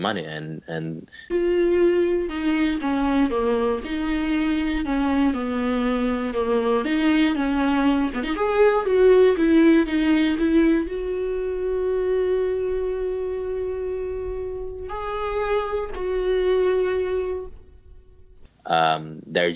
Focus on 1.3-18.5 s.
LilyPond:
\new Staff \with { instrumentName = "viola" } { \time 4/4 \tempo 4 = 119 f'2 dis'4 cis'4 | ais4 dis'2 cis'4 | b2 ais4 dis'4 | cis'4. b16 dis'16 gis'4 fis'4 |
e'4 dis'4 e'4 fis'4~ | fis'1~ | fis'2. gis'4~ | gis'4 fis'2. | }